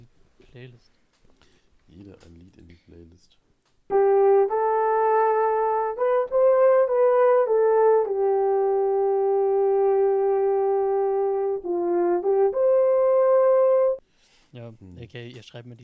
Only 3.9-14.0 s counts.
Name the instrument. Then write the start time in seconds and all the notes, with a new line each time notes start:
horn
3.90 G4
4.49 A4
5.97 B4
6.30 C5
6.88 B4
7.46 A4
8.05 G4
11.64 F4
12.22 G4
12.52 C5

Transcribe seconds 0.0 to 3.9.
die Playlist. Jeder ein Lied in die Playlist.